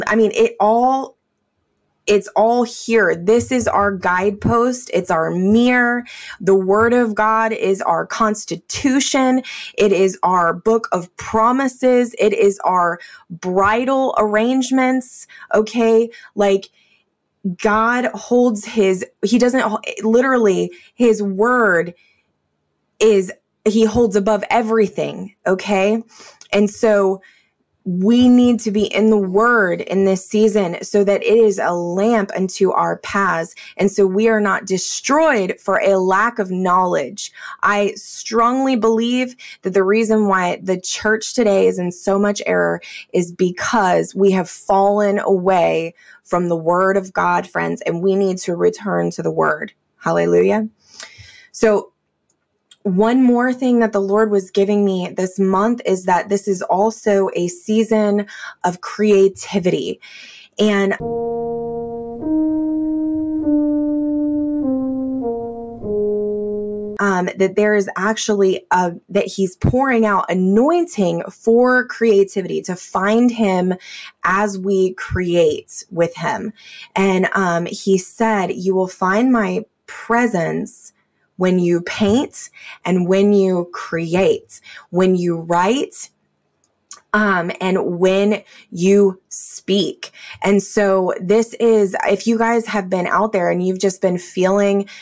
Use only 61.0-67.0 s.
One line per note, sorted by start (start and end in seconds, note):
61.00 62.20 A#3
62.22 63.42 D#4
63.42 64.62 D4
64.62 65.21 C4
65.21 65.81 A#3
65.83 66.97 G#3